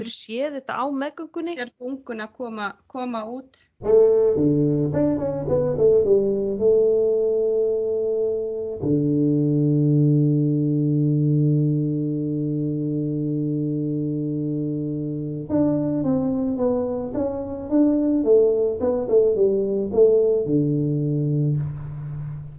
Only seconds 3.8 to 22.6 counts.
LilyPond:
\new Staff \with { instrumentName = "tuba" } { \time 4/4 \tempo 4 = 108 a4 d4 d'8 cis'8 b8 a8 | g4 a2.~ | a4 d2.~ | d1~ |
d1~ | d4 d'4 c'4 b4 | cis'4 d'4 a4 b8 a8 | g4 a4 d2 | }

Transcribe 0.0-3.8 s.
getur séð þetta á meðgöngunni. sér bunguna koma, koma út